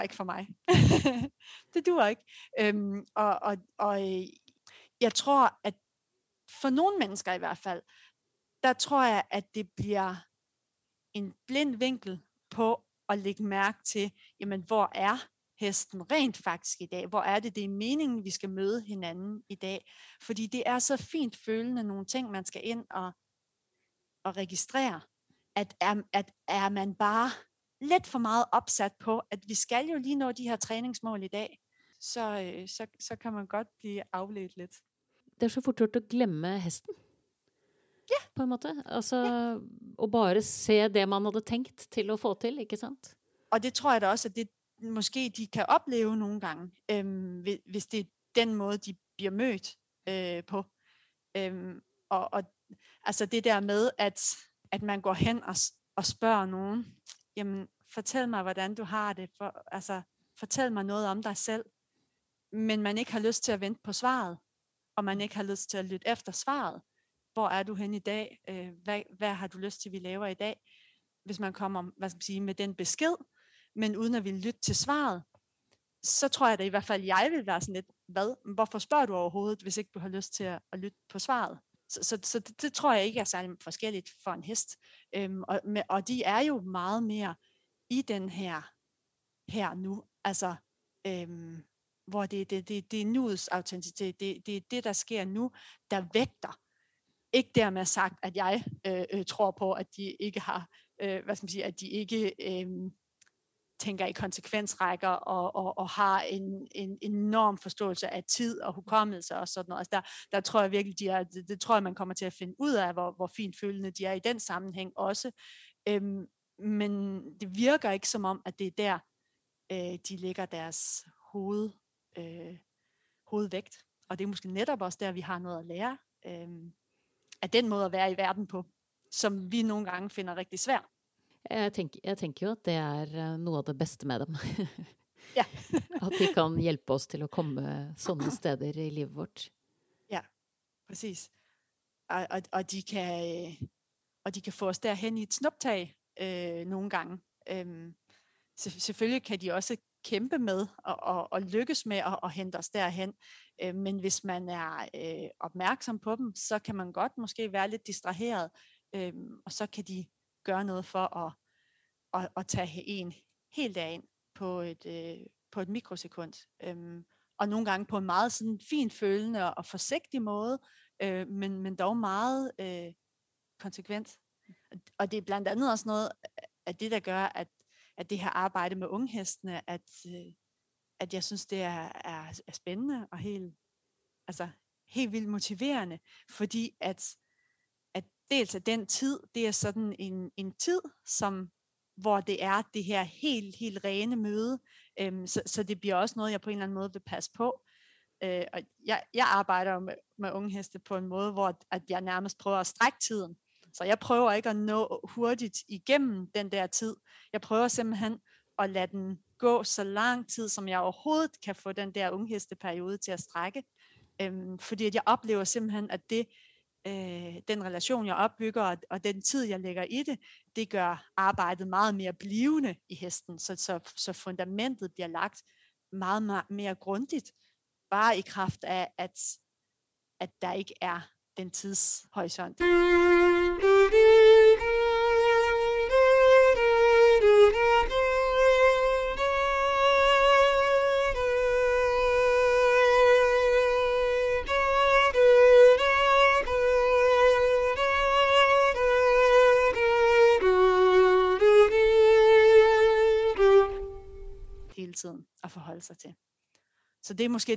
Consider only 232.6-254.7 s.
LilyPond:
\new Staff \with { instrumentName = "violin" } { \time 4/4 \tempo 4 = 91 f'4. g'8 a'4 ais'4~ | ais'4 c''4 ais'4 gis'8 ais'8 | c''2 cis''2~ | cis''4 b'2.~ |
b'2 cis''4 b'4 | cis''4 b'2 cis''4~ | cis''8 b'4. ais'4 fis'4~ | fis'8 gis'8 a'2~ a'8 g'8 | }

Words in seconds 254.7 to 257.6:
hele tiden at forholde sig til. Så det er måske